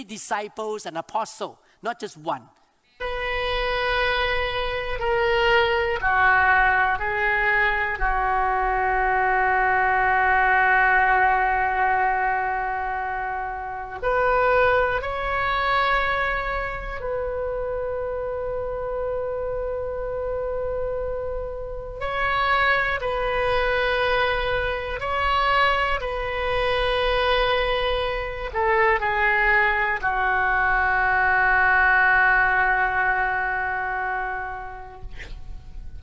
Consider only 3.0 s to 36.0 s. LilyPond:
\new Staff \with { instrumentName = "oboe" } { \time 4/4 \tempo 4 = 60 b'2 ais'4 fis'4 | gis'4 fis'2.~ | fis'2. b'4 | cis''2 b'2~ |
b'2. cis''4 | b'2 cis''4 b'4~ | b'4. a'8 gis'4 fis'4~ | fis'1 | }